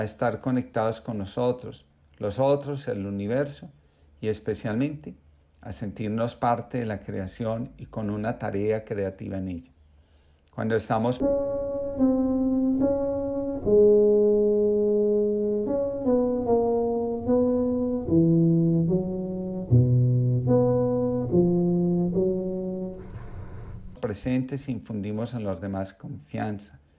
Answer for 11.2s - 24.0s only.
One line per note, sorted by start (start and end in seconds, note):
11.20 11.98 C#4
11.98 12.79 C4
12.80 13.61 C#4
13.65 15.66 G#3
15.66 16.05 C#4
16.05 16.46 B3
16.46 17.26 A#3
17.26 18.07 B3
18.08 18.87 E3
18.87 19.68 F#3
19.70 20.47 B2
20.47 21.28 B3
21.31 22.12 F3
22.14 22.95 F#3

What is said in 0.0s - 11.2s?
estar conectados con nosotros, los otros, el universo y especialmente a sentirnos parte de la creación y con una tarea creativa en ella. Cuando estamos